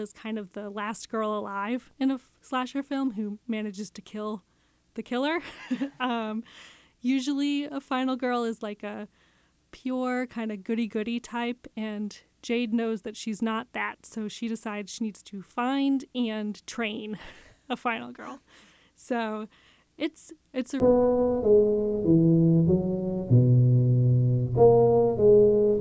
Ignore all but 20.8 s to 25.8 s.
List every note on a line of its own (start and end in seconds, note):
20.80 21.42 B3
21.42 22.04 G#3
22.04 22.67 E3
22.67 23.29 F#3
23.29 24.54 B2
24.56 25.17 A#3
25.17 25.79 G#3